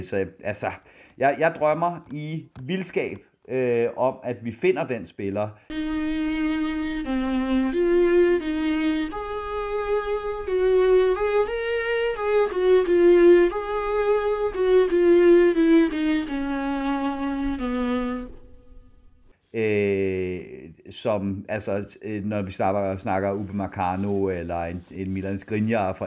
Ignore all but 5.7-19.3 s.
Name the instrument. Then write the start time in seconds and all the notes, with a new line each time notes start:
viola
5.70 D#4
7.05 C4
7.73 F4
8.40 D#4
9.11 G#4
10.47 F#4
11.15 G#4
11.47 A#4
12.15 G#4
12.51 F#4
12.86 F4
13.50 G#4
14.54 F#4
14.90 F4
15.55 E4
15.91 D#4
16.27 C#4
17.58 B3